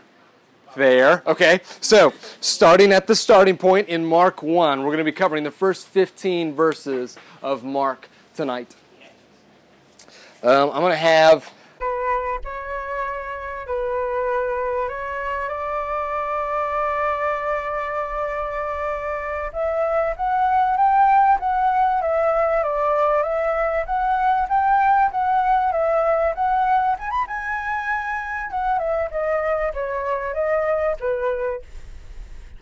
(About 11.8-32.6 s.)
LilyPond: \new Staff \with { instrumentName = "flute" } { \time 4/4 \tempo 4 = 97 b'4 cis''2 b'4~ | b'4 cis''4 d''2~ | d''1~ | d''8 e''4 fis''4 g''4 fis''8~ |
fis''8 e''4 d''4 e''4 fis''8~ | fis''8 g''4 fis''4 e''4 fis''8~ | fis''8 gis''16 b''16 gis''2 fis''8 e''8 | dis''4 cis''4 dis''4 b'4 | }